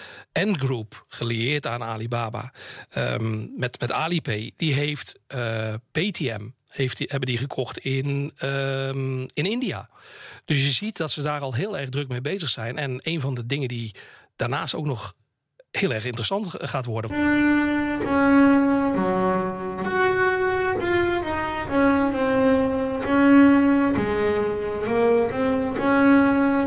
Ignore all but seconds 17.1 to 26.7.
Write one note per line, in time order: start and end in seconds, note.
17.10 18.01 D4
18.04 18.94 C#4
18.94 19.84 F#3
19.84 20.75 F#4
20.80 21.22 F4
21.22 21.67 D#4
21.68 22.12 C#4
22.12 23.03 C4
23.04 23.95 C#4
23.96 24.87 G#3
24.87 25.31 A#3
25.31 25.76 C4
25.77 26.67 C#4